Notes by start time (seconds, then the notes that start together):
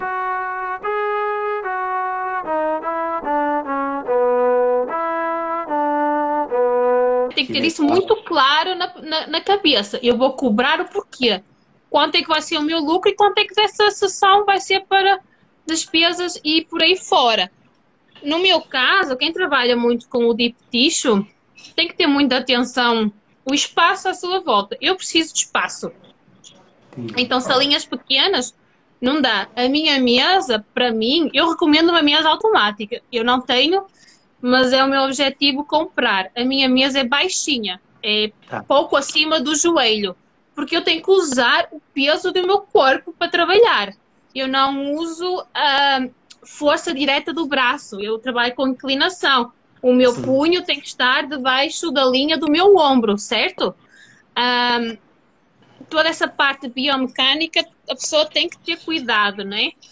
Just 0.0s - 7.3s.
0.00 F#4
0.83 G#4
1.63 F#4
2.44 D#4
2.82 E4
3.24 D4
3.64 C#4
4.06 B3
4.89 E4
5.68 D4
6.50 B3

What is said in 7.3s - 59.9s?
Tem que ter isso muito claro na, na, na cabeça. Eu vou cobrar o porquê quanto é que vai ser o meu lucro e quanto é que essa sessão vai ser para despesas e por aí fora. No meu caso, quem trabalha muito com o deep tissue tem que ter muita atenção o espaço à sua volta. Eu preciso de espaço. Então, salinhas pequenas não dá. A minha mesa, para mim, eu recomendo uma mesa automática. Eu não tenho, mas é o meu objetivo comprar. A minha mesa é baixinha, é tá. pouco acima do joelho porque eu tenho que usar o peso do meu corpo para trabalhar. Eu não uso a força direta do braço, eu trabalho com inclinação. O meu Sim. punho tem que estar debaixo da linha do meu ombro, certo? Um, toda essa parte biomecânica, a pessoa tem que ter cuidado, né?